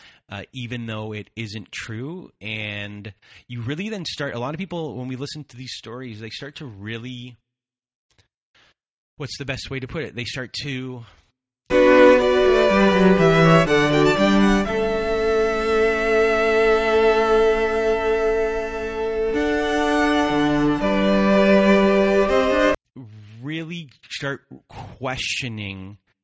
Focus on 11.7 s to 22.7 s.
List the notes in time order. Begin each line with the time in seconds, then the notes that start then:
11.70 B3 D4 F#4 B4
12.18 F#4 B4 D5
12.46 A3
12.69 G3 G4
12.92 F#3
13.18 E3 E5
13.42 C#5
13.65 D3 A4 D5 F#5
13.91 F#4 G5
14.05 A5
14.17 G3 D4 G5
14.40 F#5
14.64 A3 C#4 A4 E5
19.33 D4 F#5
20.29 D3
20.80 G3 B4 D5
21.31 G4
22.28 C4 C5 D#5
22.50 D4